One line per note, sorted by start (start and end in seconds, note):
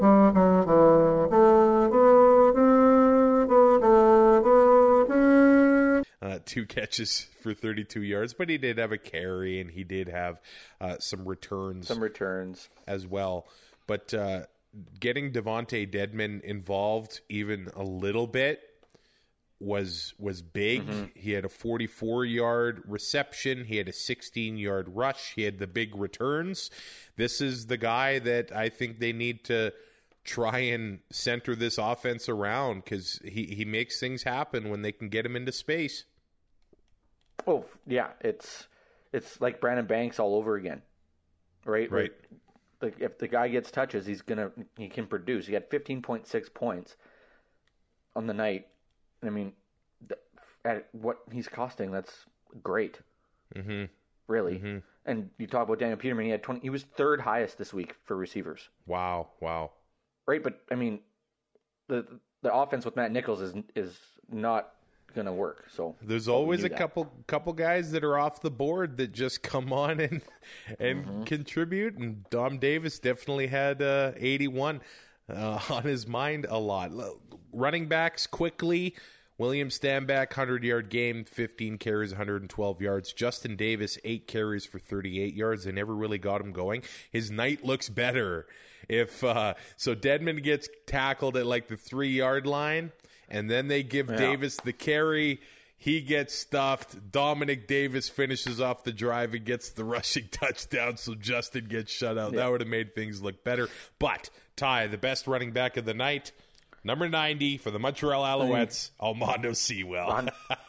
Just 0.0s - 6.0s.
0.00 0.32 G3
0.33 0.65 F#3
0.65 1.28 E3
1.29 1.90 A3
1.90 2.53 B3
2.53 3.47 C4
3.47 3.79 B3
3.80 4.42 A3
4.42 5.05 B3
5.08 6.03 C#4